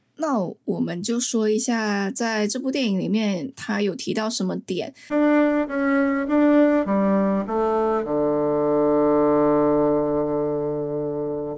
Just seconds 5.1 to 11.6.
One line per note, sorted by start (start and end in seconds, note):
5.10 5.67 D4
5.68 6.27 C#4
6.28 6.85 D4
6.85 7.44 G3
7.47 8.04 A3
8.04 11.57 D3